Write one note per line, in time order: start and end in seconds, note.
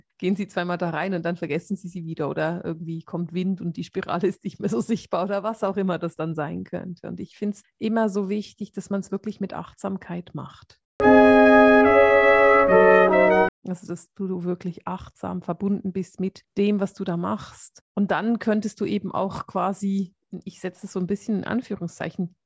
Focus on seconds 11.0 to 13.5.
11.00 11.85 C4
11.00 12.67 G#4
11.00 11.85 D#5
11.00 11.84 G#5
11.84 12.67 C#4
11.84 13.10 C#5
11.84 12.67 E5
12.67 13.49 F#3
12.67 13.07 A4
12.67 13.09 D#5
13.07 13.49 D#4
13.07 13.27 C5
13.07 13.30 E5
13.27 13.48 A#4
13.27 13.49 F#5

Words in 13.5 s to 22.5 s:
Also, dass du wirklich achtsam verbunden bist mit dem, was du da machst. Und dann könntest du eben auch quasi, ich setze es so ein bisschen in Anführungszeichen,